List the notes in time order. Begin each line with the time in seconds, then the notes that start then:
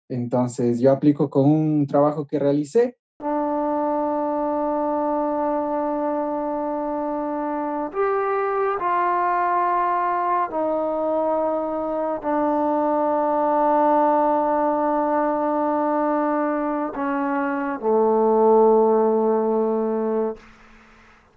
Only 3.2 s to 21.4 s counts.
3.20 D4
7.92 G4
8.79 F4
10.50 D#4
12.22 D4
16.95 C#4
17.79 A3